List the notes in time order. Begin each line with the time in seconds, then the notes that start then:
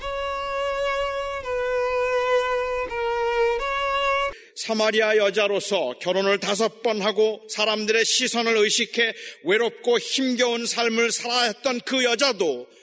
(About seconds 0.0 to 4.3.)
0.00 C#5
1.43 B4
2.89 A#4
3.59 C#5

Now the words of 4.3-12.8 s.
사마리아 여자로서 결혼을 다섯 번 하고 사람들의 시선을 의식해 외롭고 힘겨운 삶을 살아야 했던 그 여자도